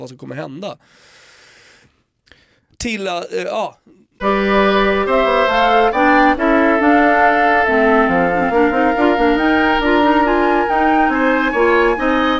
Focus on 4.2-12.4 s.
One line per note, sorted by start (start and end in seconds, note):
4.20 5.06 G3
4.20 5.49 G4
4.20 5.06 B4
4.20 5.08 D5
5.06 5.24 C4
5.06 5.91 C5
5.06 5.49 E5
5.24 5.46 B3
5.47 5.90 A3
5.47 5.92 A4
5.47 5.92 F5
5.91 6.35 B3
5.91 6.36 D4
5.91 6.34 D5
5.91 6.36 G5
6.35 6.79 C#4
6.35 6.79 E4
6.35 8.53 A4
6.35 6.80 E5
6.79 7.65 D4
6.79 7.66 D4
6.79 7.65 F5
7.65 8.08 A3
7.65 8.31 C4
7.65 8.08 E5
8.08 8.49 F3
8.08 9.37 F5
8.34 8.50 C4
8.34 8.40 D4
8.49 8.70 A#3
8.49 8.72 D4
8.49 11.12 A#4
8.70 8.92 C4
8.70 8.93 D#4
8.96 9.17 D4
8.96 9.17 F4
9.17 9.34 A#3
9.17 9.38 D4
9.34 9.77 D#4
9.34 9.81 D#4
9.34 9.80 G5
9.79 10.66 D4
9.79 10.02 F4
9.79 10.26 A#5
10.02 10.24 D#4
10.24 10.67 F4
10.24 10.69 G#5
10.68 11.55 D#4
10.68 11.08 D#4
10.68 11.09 G5
11.08 11.51 C4
11.08 11.51 C5
11.08 12.39 G#5
11.51 11.97 A#3
11.51 11.95 F4
11.51 11.94 C#5
11.95 12.40 C4
11.95 12.39 D#4
11.95 12.40 D#5